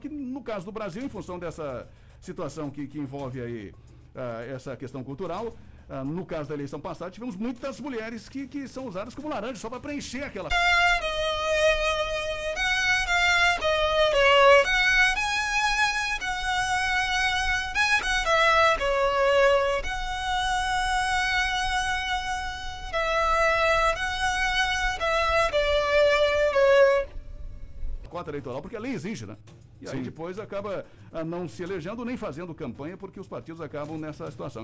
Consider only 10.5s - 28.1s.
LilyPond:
\new Staff \with { instrumentName = "violin" } { \time 4/4 \tempo 4 = 116 f''4 dis''2. | fis''4 f''4 dis''4 cis''4 | fis''4 gis''2 fis''4~ | fis''2 gis''8 fis''8 e''4 |
cis''2 fis''2~ | fis''1 | e''2 fis''2 | e''4 d''2 cis''4 | }